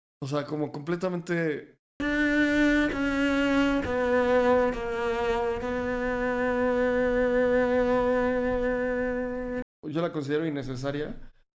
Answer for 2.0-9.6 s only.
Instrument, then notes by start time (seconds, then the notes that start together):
cello
2.00 D4
2.92 C#4
3.84 B3
4.73 A#3
5.61 B3